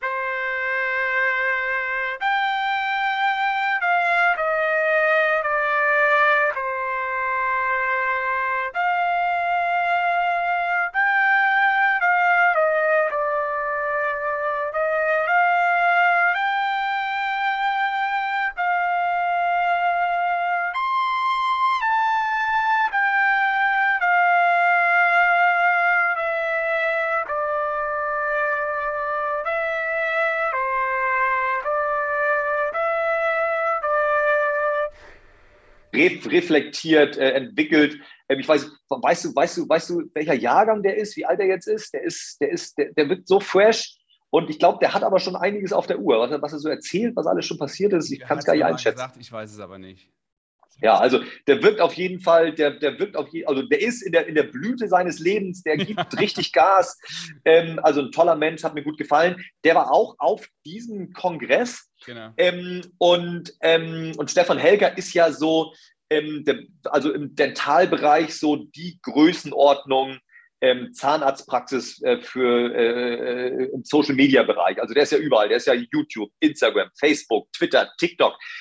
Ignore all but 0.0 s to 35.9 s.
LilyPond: \new Staff \with { instrumentName = "trumpet" } { \time 4/4 \tempo 4 = 55 c''2 g''4. f''8 | dis''4 d''4 c''2 | f''2 g''4 f''8 dis''8 | d''4. dis''8 f''4 g''4~ |
g''4 f''2 c'''4 | a''4 g''4 f''2 | e''4 d''2 e''4 | c''4 d''4 e''4 d''4 | }